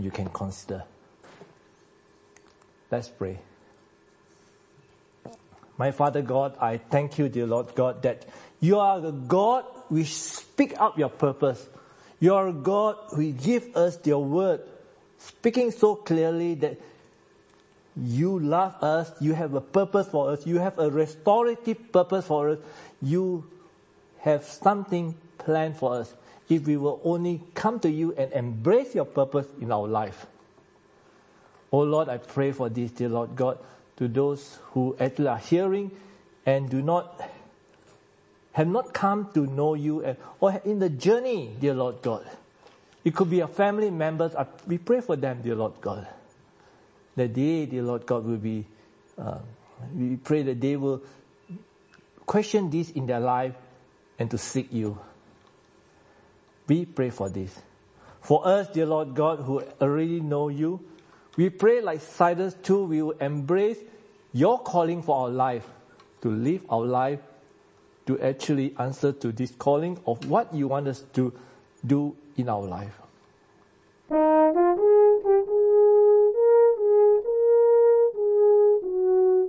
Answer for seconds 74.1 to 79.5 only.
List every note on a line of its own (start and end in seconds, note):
74.10 74.54 D#4
74.54 74.77 F4
74.77 75.22 G#4
75.24 75.46 G4
75.46 76.34 G#4
76.34 76.76 A#4
76.76 77.21 G#4
77.24 78.13 A#4
78.14 78.81 G#4
78.82 79.48 F#4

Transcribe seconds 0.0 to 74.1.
you can consider. Let's pray. My Father God, I thank you, dear Lord God, that you are the God which speak up your purpose. You are God who give us your word, speaking so clearly that you love us, you have a purpose for us, you have a restorative purpose for us, you have something planned for us if we will only come to you and embrace your purpose in our life. Oh Lord, I pray for this, dear Lord God, to those who actually are hearing and do not have not come to know you and, or in the journey, dear Lord God. It could be a family members. We pray for them, dear Lord God. That they, dear Lord God, will be, uh, we pray that they will question this in their life and to seek you. We pray for this. For us, dear Lord God, who already know you, we pray like Cyrus too, we will embrace your calling for our life, to live our life to actually answer to this calling of what you want us to do in our life.